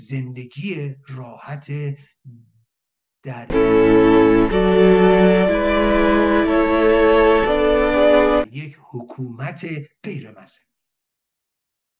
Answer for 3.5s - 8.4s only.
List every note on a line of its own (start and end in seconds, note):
3.50 4.48 A2
3.50 4.50 C#4
3.50 4.49 E4
3.50 4.50 A4
4.49 5.47 F#3
4.49 5.48 F#4
4.49 5.47 A4
4.49 6.48 D5
5.47 6.43 G#3
5.47 7.45 E4
5.47 6.45 B4
6.43 7.42 A3
6.43 7.93 A4
6.43 7.46 C#5
7.45 8.44 B3
7.45 8.44 D4
7.45 8.44 D5
7.93 8.42 G#4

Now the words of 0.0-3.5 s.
زندگی راحت در